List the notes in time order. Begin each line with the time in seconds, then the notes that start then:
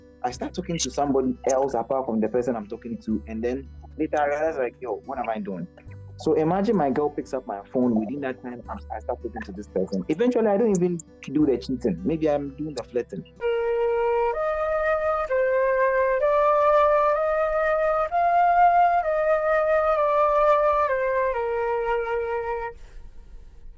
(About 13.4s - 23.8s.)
13.40 A#4
14.32 D#5
15.29 C5
16.20 D5
17.14 D#5
18.10 F5
19.03 D#5
19.96 D5
20.88 C5
21.33 A#4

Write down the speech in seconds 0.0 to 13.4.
I start talking to somebody else apart from the person I'm talking to, and then later I realize like, yo, what am I doing? So imagine my girl picks up my phone within that time. I'm, I start talking to this person. Eventually, I don't even do the cheating. Maybe I'm doing the flirting,